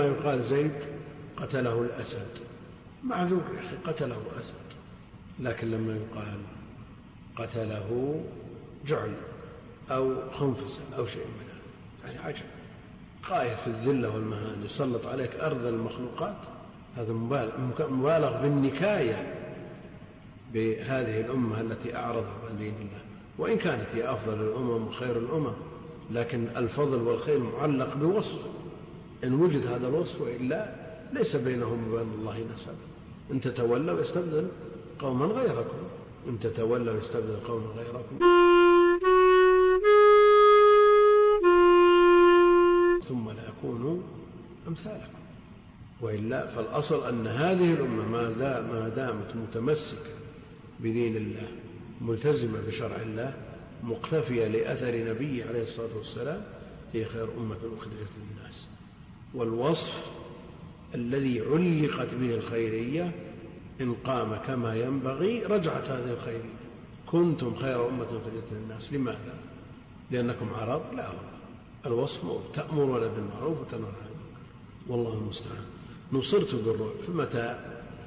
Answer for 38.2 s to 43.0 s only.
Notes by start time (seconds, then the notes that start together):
38.20 F4
39.00 F#4
39.80 G#4
41.40 F4